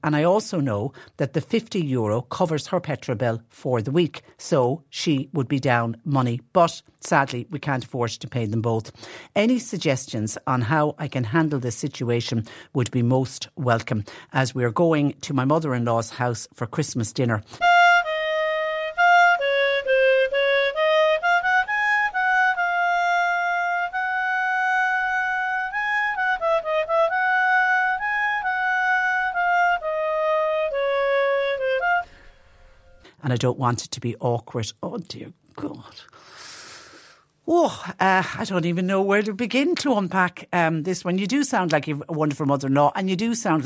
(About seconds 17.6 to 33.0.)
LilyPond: \new Staff \with { instrumentName = "clarinet" } { \time 4/4 \tempo 4 = 133 f''4 dis''2 f''4 | cis''4 c''4 cis''4 dis''4 | f''8 fis''8 gis''4 fis''4 f''4~ | f''2 fis''2~ |
fis''2 gis''4 fis''8 e''8 | dis''8 e''8 fis''2 gis''4 | fis''2 f''4 dis''4~ | dis''4 cis''2 c''8 f''8 | }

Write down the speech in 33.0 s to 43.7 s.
and I don't want it to be awkward. Oh, dear God. Oh, uh, I don't even know where to begin to unpack um, this one. You do sound like you have a wonderful mother in law, and you do sound